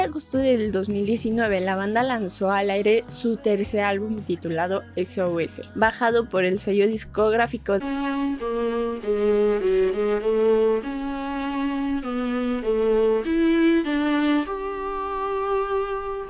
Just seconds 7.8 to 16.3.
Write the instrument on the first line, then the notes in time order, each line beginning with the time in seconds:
viola
7.80 C#4
8.40 A#3
9.03 G#3
9.60 F#3
9.93 G#3
10.21 A3
10.83 C#4
12.02 B3
12.63 A3
13.25 E4
13.84 D4
14.46 G4